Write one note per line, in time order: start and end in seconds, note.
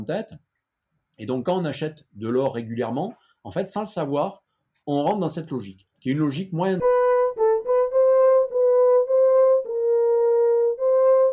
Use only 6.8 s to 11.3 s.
6.80 7.36 B4
7.36 7.65 A4
7.65 7.91 B4
7.91 8.48 C5
8.50 9.07 B4
9.07 9.63 C5
9.65 10.78 A#4
10.78 11.32 C5